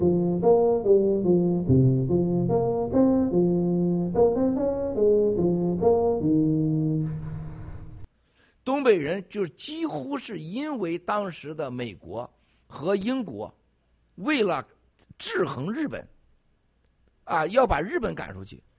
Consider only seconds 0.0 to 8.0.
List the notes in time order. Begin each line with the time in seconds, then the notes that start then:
0.00 F3
0.42 A#3
0.84 G3
1.24 F3
1.67 C3
2.09 F3
2.48 A#3
2.92 C4
3.31 F3
4.15 A#3
4.35 C4
4.56 C#4
4.95 G#3
5.37 F3
5.81 A#3
6.20 D#3